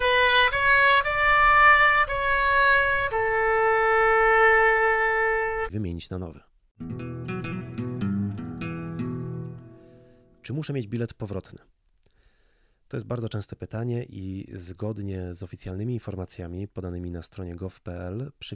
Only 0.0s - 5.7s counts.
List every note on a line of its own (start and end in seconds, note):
0.00 0.50 B4
0.51 1.03 C#5
1.03 2.07 D5
2.07 3.10 C#5
3.11 5.69 A4